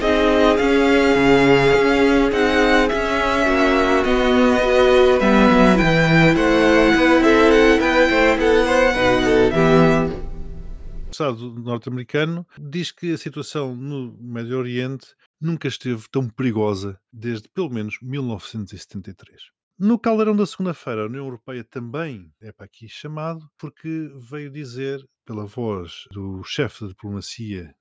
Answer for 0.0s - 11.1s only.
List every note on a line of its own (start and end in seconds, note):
0.00 0.58 C4
0.00 0.59 D#4
0.00 3.44 G#4
0.00 0.56 D#5
0.56 1.15 C#4
0.56 2.31 C#4
0.56 2.29 F5
1.15 1.73 C#3
1.74 2.31 C#4
2.31 2.89 C4
2.31 2.89 D#4
2.31 2.88 F#5
2.88 4.05 C#4
2.88 3.46 C#4
2.88 4.03 E5
3.44 4.04 A#3
3.44 4.59 F#4
4.03 5.20 B3
4.03 4.62 B3
4.03 5.19 D#5
4.60 5.20 F#4
4.60 6.33 B4
5.20 5.49 G3
5.20 5.74 B3
5.20 5.77 E5
5.51 5.79 F#3
5.74 8.92 E4
5.74 6.35 G5
5.81 6.36 E3
6.35 6.93 A3
6.35 6.93 C5
6.35 7.22 F#5
6.93 7.20 B3
6.93 7.22 B4
7.20 7.78 C4
7.20 7.80 A4
7.20 7.50 E5
7.50 7.79 F#5
7.79 8.09 B3
7.79 8.08 B4
7.79 8.37 G5
8.09 8.37 A3
8.09 8.37 C5
8.37 8.95 B3
8.37 8.65 A4
8.37 9.50 F#5
8.65 8.93 C5
8.93 9.52 B2
8.93 9.53 D#4
8.93 9.21 B4
9.24 9.53 A4
9.50 10.09 E3
9.50 10.13 B3
9.50 10.11 G4
9.50 10.08 E5